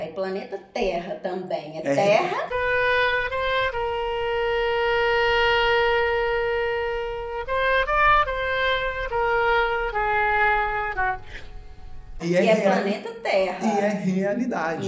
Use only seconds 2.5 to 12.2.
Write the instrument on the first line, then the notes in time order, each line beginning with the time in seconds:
oboe
2.50 B4
3.30 C5
3.72 A#4
7.47 C5
7.86 D5
8.26 C5
9.10 A#4
9.93 G#4
10.95 F#4